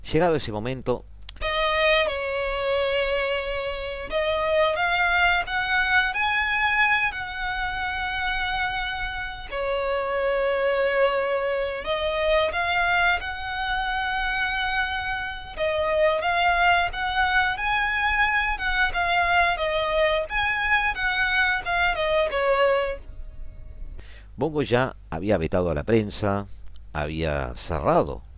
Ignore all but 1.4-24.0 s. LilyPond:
\new Staff \with { instrumentName = "violin" } { \time 4/4 \tempo 4 = 89 dis''4 cis''2. | dis''4 f''4 fis''4 gis''4~ | gis''8 fis''2.~ fis''8 | cis''2.~ cis''8 dis''8~ |
dis''8 f''4 fis''2~ fis''8~ | fis''4 dis''4 f''4 fis''4 | gis''4. fis''8 f''4 dis''4 | gis''4 fis''4 f''8 dis''8 cis''4 | }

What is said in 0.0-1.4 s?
Llegado ese momento,